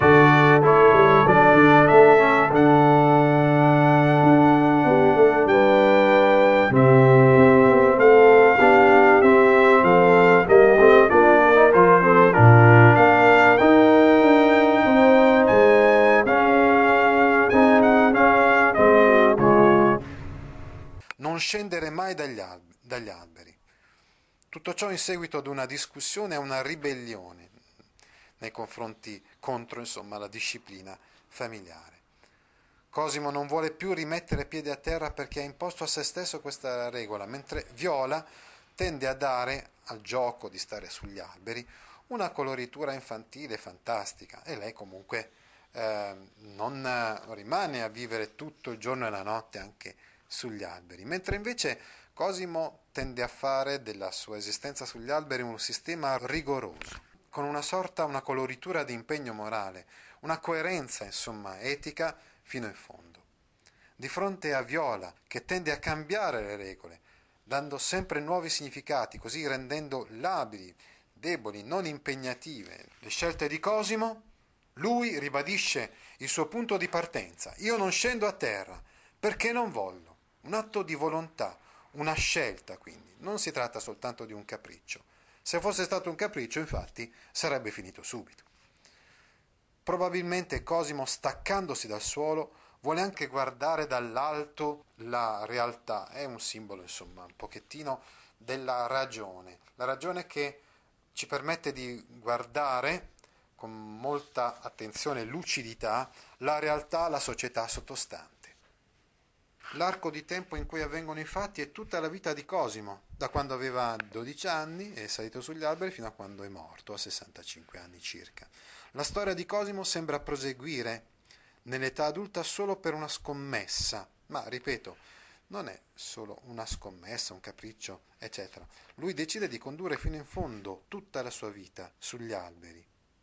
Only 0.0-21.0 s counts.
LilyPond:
<<
  \new Staff \with { instrumentName = "trumpet" } { \time 4/4 \tempo 4 = 96 d''4 cis''4 d''4 e''4 | fis''1~ | fis''8. g''2 e''4~ e''16~ | e''8. f''2 e''4 f''16~ |
f''8. dis''4 d''4 c''4 ais'16~ | ais'8. f''4 g''2~ g''16~ | g''8. gis''4~ gis''16 f''2 | gis''8 fis''8 f''4 dis''4 cis''4 | }
  \new Staff \with { instrumentName = "horn" } { \time 4/4 a'1~ | a'2.~ a'8. g'16~ | g'16 a'8 b'2 g'4~ g'16~ | g'8. a'4 g'2 a'16~ |
a'8. g'4 f'8 ais'4 a'8 f'16~ | f'8. ais'2. c''16~ | c''2 gis'2~ | gis'2~ gis'8 fis'8 f'4 | }
  \new Staff \with { instrumentName = "trombone" } { \time 4/4 fis'4 e'4 d'4. cis'8 | d'1~ | d'2~ d'8. c'4~ c'16~ | c'4.~ c'16 d'4 c'4~ c'16~ |
c'8. ais8 c'8 d'8. dis'16 f'8 c'8 d'16~ | d'4.~ d'16 dis'2~ dis'16~ | dis'2 cis'2 | dis'4 cis'4 c'4 gis4 | }
  \new Staff \with { instrumentName = "tuba" } { \time 4/4 d4 a8 g8 fis8 d8 a4 | d2~ d8. d'4 b16~ | b16 a8 g2 c4 c'16~ | c'16 b8 a4 b4 c'4 f16~ |
f8. g8 a8 ais4 f4 ais,16~ | ais,8. ais4 dis'4 d'4 c'16~ | c'8. gis4~ gis16 cis'2 | c'4 cis'4 gis4 cis4 | }
>>